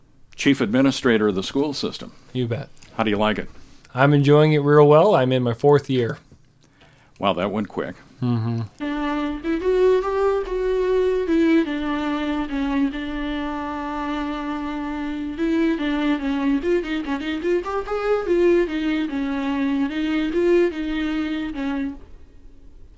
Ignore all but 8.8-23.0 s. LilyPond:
\new Staff \with { instrumentName = "viola" } { \time 4/4 \tempo 4 = 146 d'4. e'8 fis'4 g'4 | fis'2 e'4 d'4~ | d'4 cis'4 d'2~ | d'1 |
e'4 d'4 cis'4 f'8 dis'8 | cis'8 dis'8 f'8 g'8 gis'4 f'4 | dis'4 cis'2 dis'4 | f'4 dis'2 cis'4 | }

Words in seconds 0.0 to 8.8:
chief administrator of the school system. You bet. How do you like it? I'm enjoying it real well. I'm in my fourth year. Wow, that went quick. Mm-hmm.